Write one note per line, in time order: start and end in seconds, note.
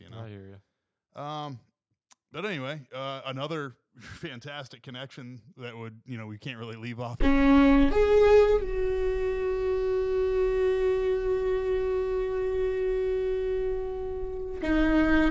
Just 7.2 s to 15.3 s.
7.22 7.91 C#4
7.91 8.61 G#4
8.61 14.61 F#4
14.61 15.31 D#4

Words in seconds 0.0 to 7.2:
You know, I hear you. Um, but anyway, uh, another fantastic connection that would you know we can't really leave off